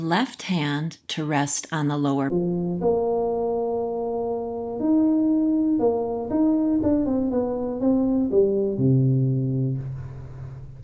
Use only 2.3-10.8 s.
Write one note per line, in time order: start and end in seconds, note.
2.30 2.80 F3
2.81 4.79 A#3
4.79 5.79 D#4
5.79 6.29 A#3
6.30 6.80 D#4
6.82 7.05 D4
7.05 7.30 C4
7.30 7.80 B3
7.80 8.30 C4
8.30 8.77 G3
8.77 9.77 C3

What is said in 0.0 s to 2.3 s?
left hand to rest on the lower